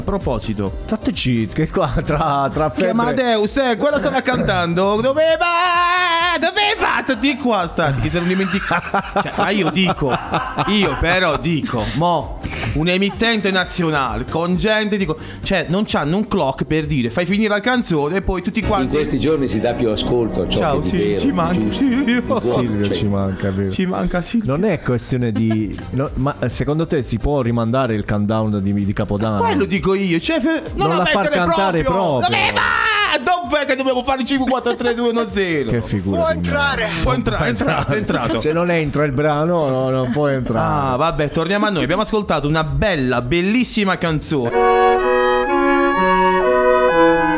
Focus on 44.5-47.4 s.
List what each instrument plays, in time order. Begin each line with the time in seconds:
44.50 bassoon A#3, clarinet F#4, oboe C#5, flute F#5
44.98 bassoon B3, oboe D#5, flute G#5
45.46 bassoon C#4, clarinet F4, oboe C#5
45.94 bassoon F#3, clarinet F#4, flute A#5
46.40 bassoon B3, oboe B4, flute D#5
46.88 bassoon E3, clarinet E4, flute G#5
47.16 clarinet D#4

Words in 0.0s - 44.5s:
A proposito, Fateci che qua tra, tra che febbre Amadeus, eh, quella stava cantando. Dove va? Dove va? Stati qua, stati, che se non dimenticato. Cioè, ma io dico, io però dico, mo, un'emittente nazionale con gente, dico, cioè, non c'hanno un clock per dire, fai finire la canzone e poi tutti In quanti. questi giorni si dà più ascolto a ciò Ciao, che sì, vero, ci manca, giusto, Silvio. Silvio ci manca, vero? Ci manca Silvio. Non è questione di. no, ma secondo te si può rimandare il countdown di, di Capodanno? Quello dico io, cioè, non, Non la far mettere cantare proprio. Dove va? Dov'è che dobbiamo fare 5, 4, 3, 2, 1, 0? Che figura. Può entrare. Può entrare, è entrato, è entrato. Se non entra il brano, no, non può entrare. Ah, vabbè, torniamo a noi. Abbiamo ascoltato una bella, bellissima canzone.